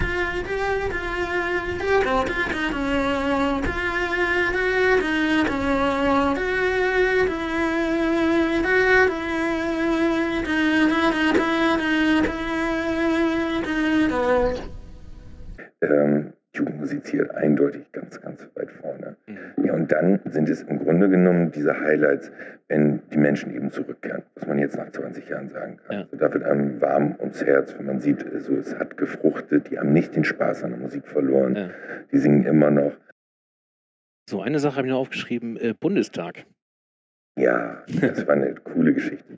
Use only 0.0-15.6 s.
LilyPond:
\new Staff \with { instrumentName = "cello" } { \time 4/4 \tempo 4 = 132 f'4 g'4 f'2 | g'8 c'8 f'8 dis'8 cis'2 | f'2 fis'4 dis'4 | cis'2 fis'2 |
e'2. fis'4 | e'2. dis'4 | e'8 dis'8 e'4 dis'4 e'4~ | e'2 dis'4 b4 | }